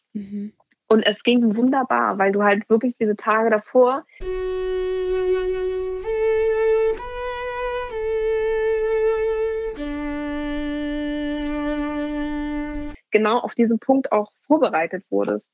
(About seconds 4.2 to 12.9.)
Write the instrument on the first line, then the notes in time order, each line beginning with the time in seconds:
viola
4.22 F#4
6.03 A4
6.98 B4
7.90 A4
9.76 D4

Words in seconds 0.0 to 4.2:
Mhm. Und es ging wunderbar, weil du halt wirklich diese Tage davor